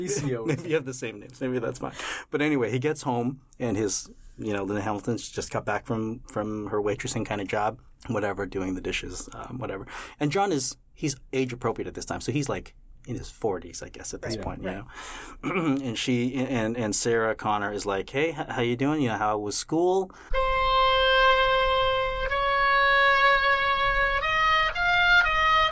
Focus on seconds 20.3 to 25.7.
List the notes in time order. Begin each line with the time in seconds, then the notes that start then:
20.33 C5
22.29 C#5
24.21 D#5
24.74 F5
25.24 D#5